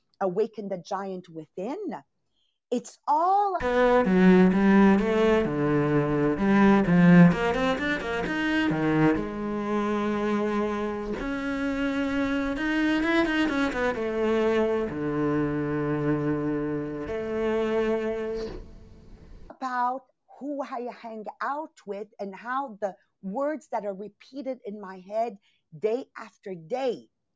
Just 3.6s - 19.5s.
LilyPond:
\new Staff \with { instrumentName = "cello" } { \time 4/4 \tempo 4 = 129 b4 fis4 g4 a4 | d2 g4 f4 | ais8 c'8 d'8 ais8 dis'4 dis4 | gis1~ |
gis16 cis'2. dis'8.~ | dis'16 e'8 dis'8 cis'8 b8 a4.~ a16~ | a16 d2.~ d8.~ | d4 a2. | }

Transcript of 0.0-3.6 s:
awaken the giant within it's all